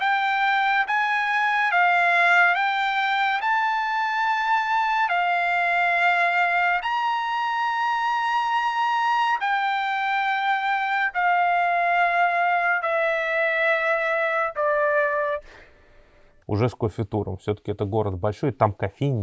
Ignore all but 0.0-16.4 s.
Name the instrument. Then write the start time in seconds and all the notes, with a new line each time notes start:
trumpet
0.00 G5
0.87 G#5
1.71 F5
2.54 G5
3.41 A5
5.08 F5
6.82 A#5
9.40 G5
11.14 F5
12.82 E5
14.55 D5